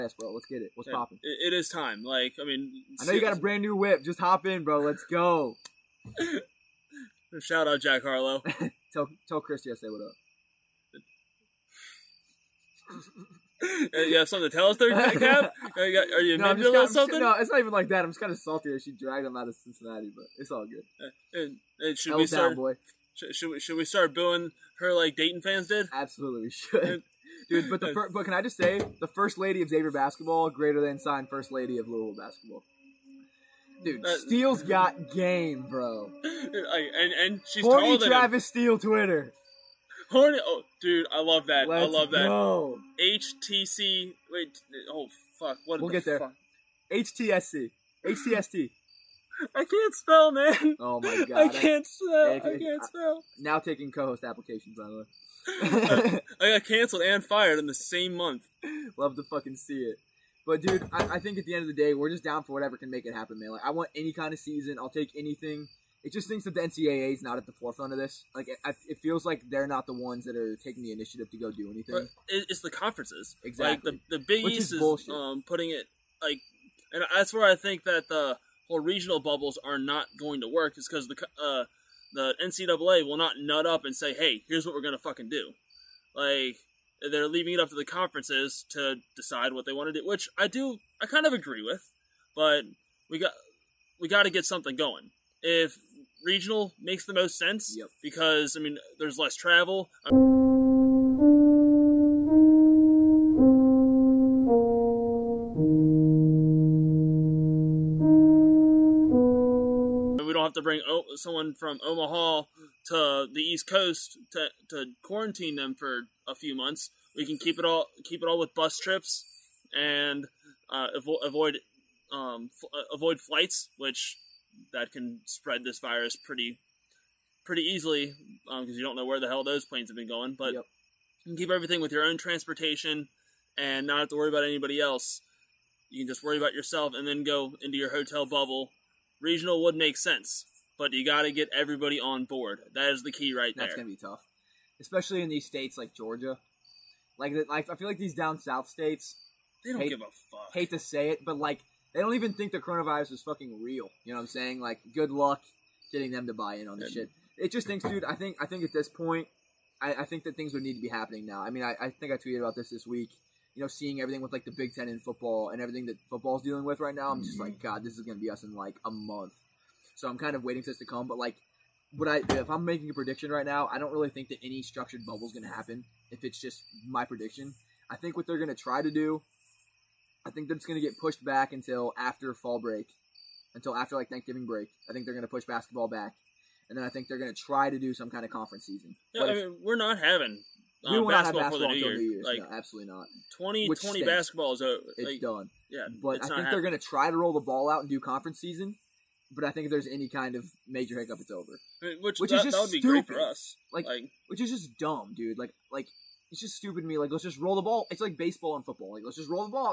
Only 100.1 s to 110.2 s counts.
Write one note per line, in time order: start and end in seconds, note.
100.10 101.18 C4
101.18 102.26 D4
102.26 103.35 D#4
103.37 104.46 C4
104.46 105.54 A#3
105.54 107.99 D#3
107.99 109.09 D#4
109.10 110.19 B3